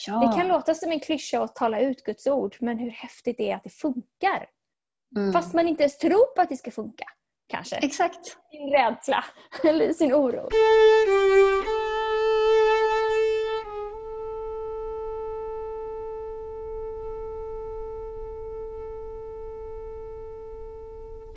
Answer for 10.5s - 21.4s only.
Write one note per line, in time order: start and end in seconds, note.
10.51 11.05 A4
11.05 11.62 G4
11.65 13.63 A4
13.63 13.92 G#4
13.92 21.35 A4